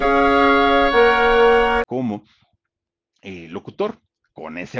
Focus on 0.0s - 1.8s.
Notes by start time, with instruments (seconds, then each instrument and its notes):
0.00 bassoon C#4, clarinet G#4, oboe C#5, flute F5
0.91 bassoon A#3, clarinet A#4, flute F#5